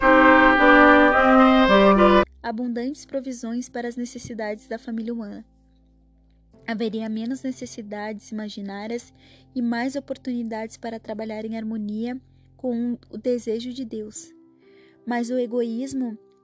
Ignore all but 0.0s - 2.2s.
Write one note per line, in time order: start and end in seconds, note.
0.00 0.57 C4
0.00 0.57 D#4
0.00 1.38 G4
0.00 0.54 C5
0.57 1.13 B3
0.57 1.12 D4
0.57 1.10 D5
1.10 1.68 C4
1.10 1.67 C4
1.10 1.66 D#5
1.38 1.94 C5
1.67 2.23 G3
1.67 1.95 G4
1.67 2.23 D5
1.95 2.23 F4
1.95 2.23 B4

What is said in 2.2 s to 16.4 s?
abundantes provisões para as necessidades da família humana. Haveria menos necessidades imaginárias e mais oportunidades para trabalhar em harmonia com o desejo de Deus. Mas o egoísmo